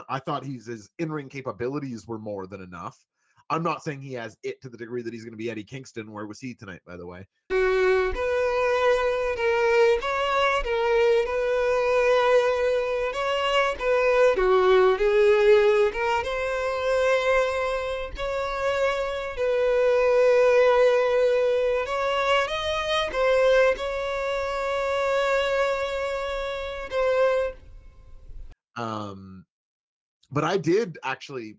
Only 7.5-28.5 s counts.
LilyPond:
\new Staff \with { instrumentName = "violin" } { \time 4/4 \tempo 4 = 96 fis'4 b'2 ais'4 | cis''4 ais'4 b'2~ | b'4 cis''4 b'4 fis'4 | gis'4. ais'8 c''2~ |
c''4 cis''2 b'4~ | b'2. cis''4 | dis''4 c''4 cis''2~ | cis''2. c''4 | }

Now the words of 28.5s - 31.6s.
Um, but I did actually.